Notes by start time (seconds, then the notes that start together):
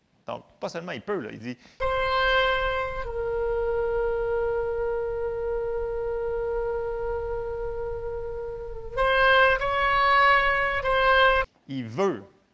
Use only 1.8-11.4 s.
1.80 C5
3.05 A#4
8.96 C5
9.59 C#5
10.83 C5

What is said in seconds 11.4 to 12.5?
il veut,